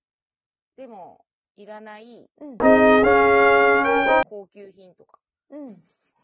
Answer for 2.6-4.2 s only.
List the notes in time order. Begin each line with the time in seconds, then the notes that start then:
2.60 C4 D#4 G#4 D#5
3.02 C#4 F5
3.84 A#4 G5
4.05 D#4 C5